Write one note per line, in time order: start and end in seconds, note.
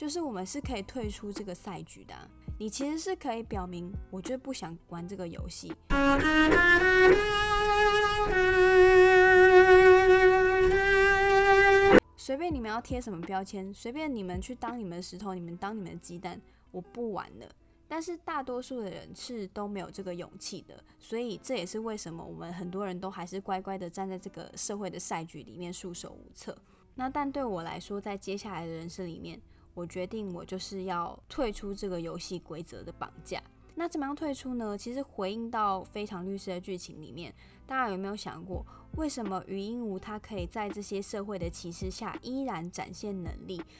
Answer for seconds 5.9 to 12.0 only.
5.90 6.21 C#4
6.21 6.51 D#4
6.54 6.80 F4
6.80 7.10 F#4
7.12 8.31 G#4
8.31 10.71 F#4
10.71 11.92 G4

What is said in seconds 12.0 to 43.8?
随便你们要贴什么标签，随便你们去当你们的石头，你们当你们的鸡蛋，我不玩了。但是大多数的人是都没有这个勇气的，所以这也是为什么我们很多人都还是乖乖的站在这个社会的赛局里面束手无策。那但对我来说，在接下来的人生里面，我决定，我就是要退出这个游戏规则的绑架。那怎么样退出呢？其实回应到非常律师的剧情里面，大家有没有想过，为什么余英武他可以在这些社会的歧视下依然展现能力，